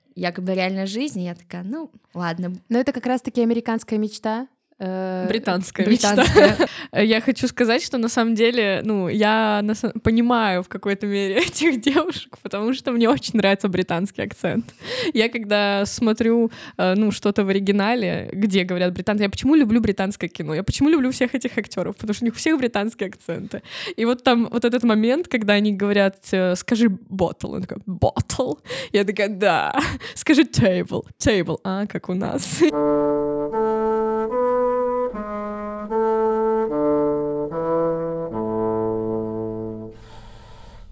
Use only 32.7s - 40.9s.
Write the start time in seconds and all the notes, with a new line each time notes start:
32.70 D3
33.51 A3
34.29 B3
35.13 G#3
35.88 A3
36.68 D3
37.50 E3
38.30 A2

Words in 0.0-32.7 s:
якобы реальная жизнь, и я такая, ну, ладно, Но это как раз-таки американская мечта. Э, Британская мечта. британская. Я хочу сказать, что на самом деле, ну, я понимаю в какой-то мере этих девушек, потому что мне очень нравится британский акцент. Я когда смотрю, э, ну, что-то в оригинале, где говорят британцы, я почему люблю британское кино? Я почему люблю всех этих актеров? Потому что у них у всех британские акценты. И вот там вот этот момент, когда они говорят, э, скажи bottle, он такой, bottle? Я такая, да. Скажи table, table, а, как у нас.